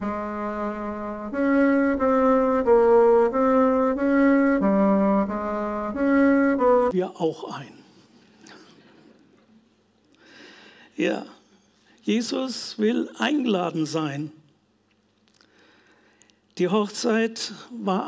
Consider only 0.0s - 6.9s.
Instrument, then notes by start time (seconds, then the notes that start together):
bassoon
0.01 G#3
1.31 C#4
1.98 C4
2.64 A#3
3.31 C4
3.95 C#4
4.60 G3
5.27 G#3
5.93 C#4
6.57 B3